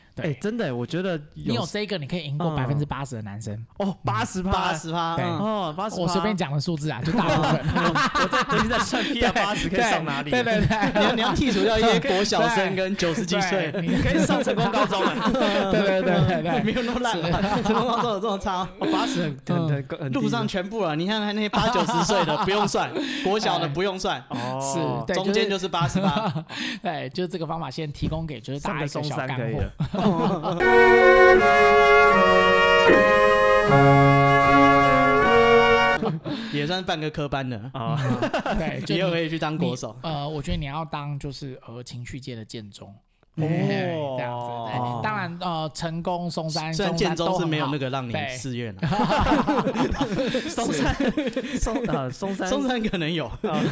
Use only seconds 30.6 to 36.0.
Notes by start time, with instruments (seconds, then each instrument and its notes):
30.60 double bass A#3, cello F#4, saxophone A#4, trumpet F#5
30.98 saxophone C5
31.37 double bass G#3, cello G#4, saxophone C#5, trumpet F5
32.11 double bass F#3, cello A#4, trumpet D#5
32.87 saxophone C5
32.93 double bass G#3, cello G#4
33.67 double bass C#3, saxophone C#5, trumpet F5
34.47 double bass C#4
34.84 double bass C4
35.21 double bass A#3, cello A#4, trumpet F#5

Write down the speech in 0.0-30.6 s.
哎，真的，我觉得你有这个，你可以赢过百分之八十的男生。哦，八十趴，八十趴，对。哦，八十。我随便讲的数字啊，就大部分。我在最近在算 P R 八十可以上哪里？对对对， 你要你要剔除掉一些国小生跟九十几岁，你可以上成功高中 了。对对对对，没有那么烂，成功高中有这么差？八十很很很路上全部了，你看看那些八九十岁的不用算，国小的不用算，哦，是，中间就是八十八。对，就是这个方法先提供给就是大家一个小干货。